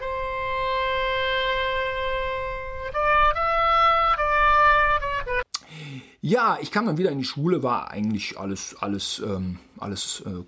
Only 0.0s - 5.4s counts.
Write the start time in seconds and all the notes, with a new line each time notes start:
0.00 C5
2.93 D5
3.34 E5
4.17 D5
5.00 C#5
5.26 B4